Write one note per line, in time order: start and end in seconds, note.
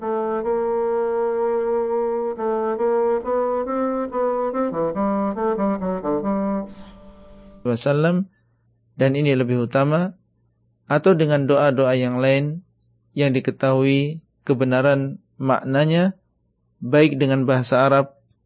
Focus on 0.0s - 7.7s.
0.00 0.43 A3
0.43 2.36 A#3
2.37 2.77 A3
2.77 3.20 A#3
3.24 3.65 B3
3.65 4.08 C4
4.11 4.52 B3
4.52 4.71 C4
4.71 4.92 E3
4.94 5.34 G3
5.34 5.56 A3
5.56 5.78 G3
5.80 6.01 F#3
6.02 6.21 D3
6.21 6.64 G3